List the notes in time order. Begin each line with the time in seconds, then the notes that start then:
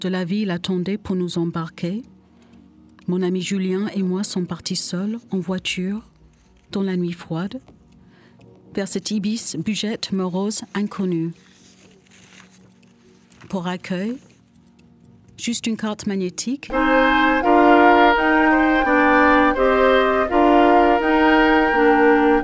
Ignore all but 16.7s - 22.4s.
16.70 C4 D#4 C5 G#5
17.41 D4 F4 A#4 F5
18.13 D#4 G5
18.51 C5
18.84 B3 D4 D5
19.54 C4 G4 C5 D#5
20.29 D4 F4 A#4 F5
20.99 D#4 G5
21.71 A#3 D4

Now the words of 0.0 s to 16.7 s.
de la ville attendait pour nous embarquer. Mon ami Julien et moi sommes partis seuls, en voiture, dans la nuit froide, vers cette ibis bugette morose inconnue. Pour accueil, juste une carte magnétique